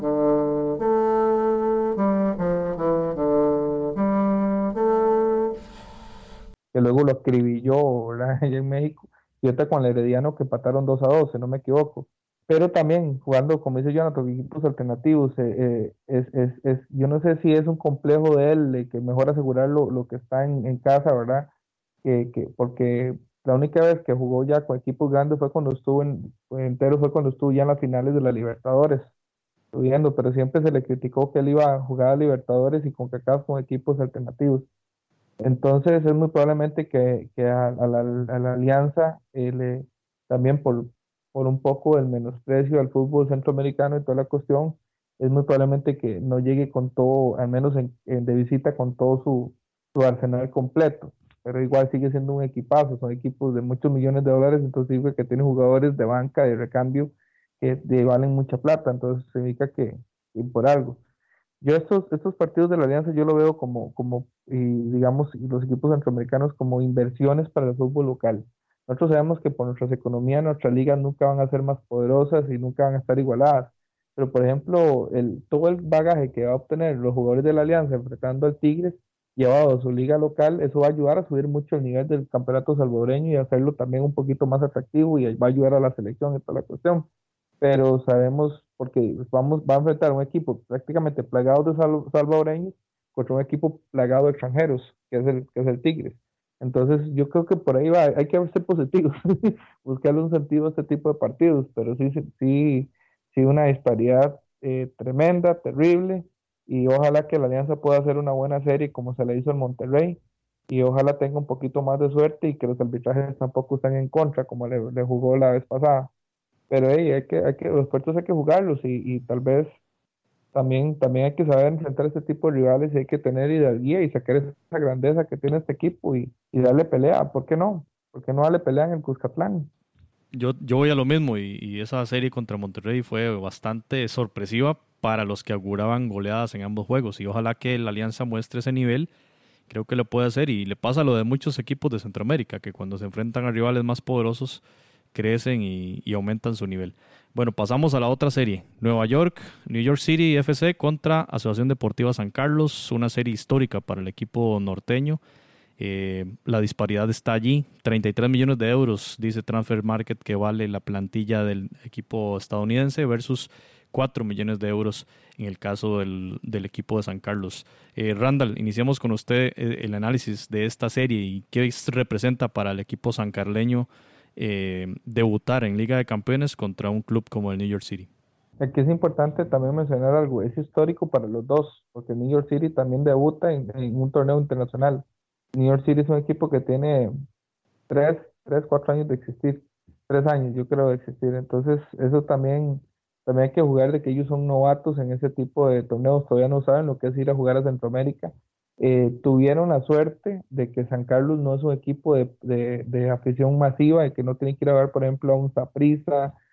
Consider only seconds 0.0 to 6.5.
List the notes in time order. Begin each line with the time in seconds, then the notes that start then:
0.00 D3
0.78 A3
1.95 G3
2.38 F3
2.76 E3
3.14 D3
3.95 G3
4.74 A3